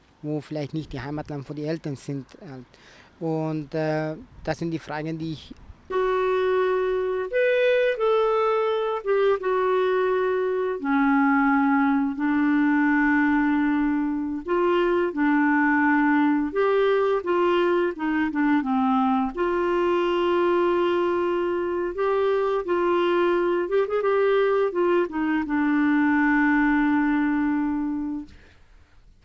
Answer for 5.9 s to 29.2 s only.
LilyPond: \new Staff \with { instrumentName = "clarinet" } { \time 4/4 \tempo 4 = 86 fis'2 b'4 a'4~ | a'8 g'8 fis'2 cis'4~ | cis'4 d'2.~ | d'16 f'4 d'2 g'8.~ |
g'16 f'4 dis'8 d'8 c'4 f'8.~ | f'2. g'4 | f'4. g'16 gis'16 g'4 f'8 dis'8 | d'1 | }